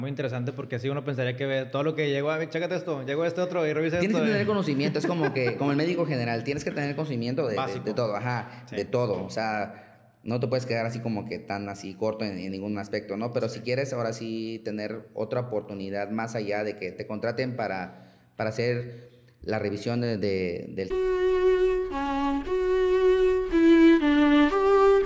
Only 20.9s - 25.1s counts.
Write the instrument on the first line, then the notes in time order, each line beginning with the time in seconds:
viola
20.90 F#4
21.90 C#4
22.46 F#4
23.51 E4
24.00 D4
24.50 G4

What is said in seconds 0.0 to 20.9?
muy interesante porque así uno pensaría que ve todo lo que llegó a chécate esto, llegó este otro y revisa Tienes esto. Que tener conocimiento, es como que, como el médico general, tienes que tener conocimiento de, de, todo, ajá, de todo. O sea, no te puedes quedar así como que tan así corto en, ningún aspecto, ¿no? Pero si quieres ahora sí tener otra oportunidad más allá de que te contraten para, para hacer la revisión del